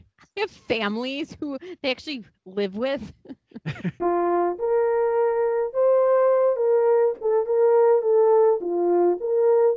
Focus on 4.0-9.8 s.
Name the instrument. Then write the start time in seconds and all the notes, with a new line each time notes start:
horn
4.00 F4
4.58 A#4
5.73 C5
6.56 A#4
7.21 A4
7.45 A#4
8.02 A4
8.60 F4
9.20 A#4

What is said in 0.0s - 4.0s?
They have families who they actually live with.